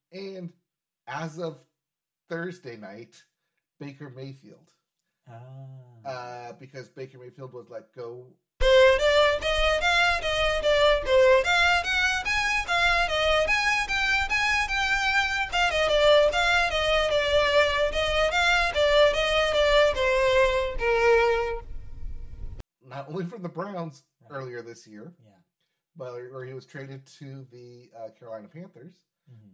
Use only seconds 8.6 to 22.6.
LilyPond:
\new Staff \with { instrumentName = "violin" } { \time 4/4 \tempo 4 = 148 c''4 d''4 dis''4 f''4 | dis''4 d''4 c''4 f''4 | fis''4 gis''4 f''4 dis''4 | gis''4 g''4 gis''4 g''4~ |
g''4 f''8 dis''8 d''4 f''4 | dis''4 d''2 dis''4 | f''4 d''4 dis''4 d''4 | c''2 ais'2 | }